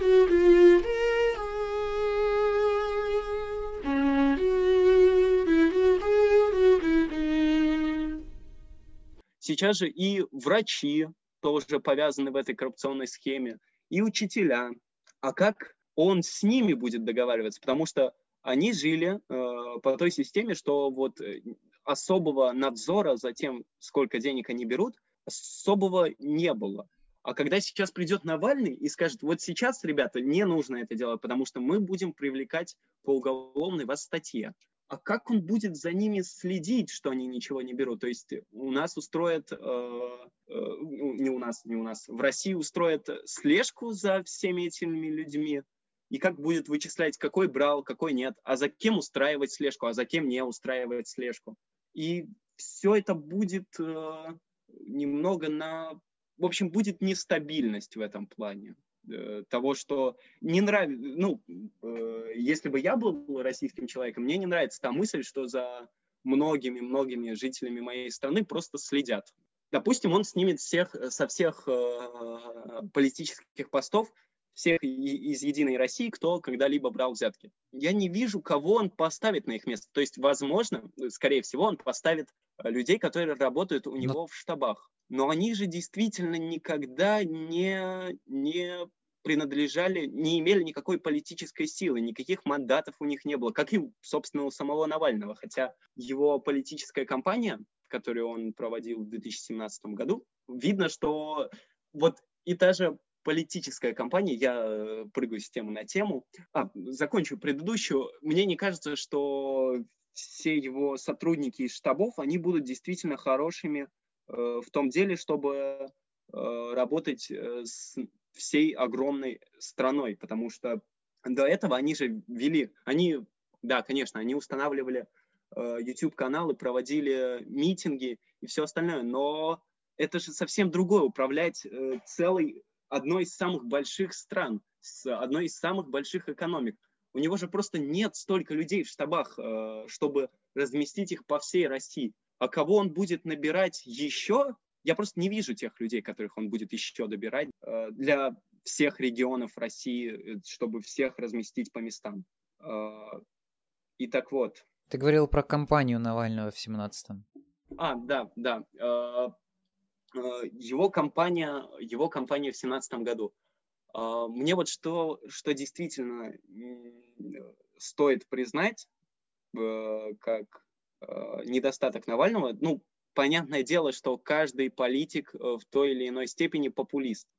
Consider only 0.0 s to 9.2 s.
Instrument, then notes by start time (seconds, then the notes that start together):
viola
0.00 F#4
0.28 F4
0.83 A#4
1.35 G#4
3.84 C#4
4.37 F#4
5.46 E4
5.71 F#4
6.00 G#4
6.52 F#4
6.81 E4
7.10 D#4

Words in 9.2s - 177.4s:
сейчас же и врачи тоже повязаны в этой коррупционной схеме, и учителя. А как он с ними будет договариваться? Потому что они жили э, по той системе, что вот э, особого надзора за тем, сколько денег они берут, особого не было. А когда сейчас придет Навальный и скажет, вот сейчас, ребята, не нужно это делать, потому что мы будем привлекать по уголовной вас статье. А как он будет за ними следить, что они ничего не берут? То есть у нас устроят, э, э, не у нас, не у нас, в России устроят слежку за всеми этими людьми, и как будет вычислять, какой брал, какой нет, а за кем устраивать слежку, а за кем не устраивать слежку. И все это будет э, немного на в общем, будет нестабильность в этом плане э, того, что не нравится, ну, э, если бы я был российским человеком, мне не нравится та мысль, что за многими-многими жителями моей страны просто следят. Допустим, он снимет всех со всех э, политических постов всех из «Единой России», кто когда-либо брал взятки. Я не вижу, кого он поставит на их место. То есть, возможно, скорее всего, он поставит людей, которые работают у него Но... в штабах но они же действительно никогда не, не принадлежали, не имели никакой политической силы, никаких мандатов у них не было, как и, собственно, у самого Навального, хотя его политическая кампания, которую он проводил в 2017 году, видно, что вот и та же политическая кампания, я прыгаю с темы на тему, а, закончу предыдущую, мне не кажется, что все его сотрудники из штабов, они будут действительно хорошими в том деле, чтобы э, работать э, с всей огромной страной, потому что до этого они же вели, они, да, конечно, они устанавливали YouTube-каналы, проводили митинги и все остальное, но это же совсем другое, управлять целой, одной из самых больших стран, с одной из самых больших экономик. У него же просто нет столько людей в штабах, чтобы разместить их по всей России. А кого он будет набирать еще, я просто не вижу тех людей, которых он будет еще добирать э, для всех регионов России, э, чтобы всех разместить по местам. Э, и так вот. Ты говорил про кампанию Навального в 17-м. А, да, да. Его кампания, его кампания в 17 году. Мне вот что, что действительно стоит признать, как недостаток Навального, ну, понятное дело, что каждый политик э, в той или иной степени популист.